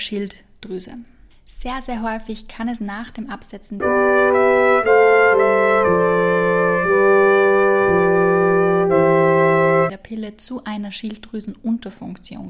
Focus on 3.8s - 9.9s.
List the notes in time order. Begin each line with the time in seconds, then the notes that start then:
3.80 B3 G4 B4 D5
4.33 E5
4.83 A3 A4 C5 F5
5.31 G3
5.38 E5
5.83 F3 D5
6.83 G3 G4 B4
7.87 F3
8.88 E3 C5 E5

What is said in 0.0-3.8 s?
Schilddrüse. Sehr, sehr häufig kann es nach dem Absetzen